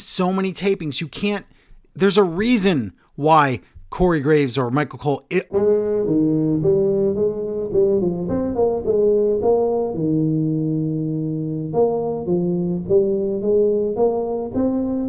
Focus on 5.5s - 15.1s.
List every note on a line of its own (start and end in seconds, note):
5.52 6.06 G#3
6.06 6.61 D#3
6.62 7.15 G3
7.15 7.70 G#3
7.72 8.00 G3
8.00 8.28 F3
8.28 8.55 C4
8.55 8.82 A#3
8.85 9.40 G#3
9.42 9.94 A#3
9.94 11.73 D#3
11.73 12.26 A#3
12.26 12.81 F3
12.88 13.41 G3
13.41 13.95 G#3
13.95 14.51 A#3
14.54 15.08 C4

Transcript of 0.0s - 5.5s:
so many tapings you can't there's a reason why Corey Graves or Michael Cole it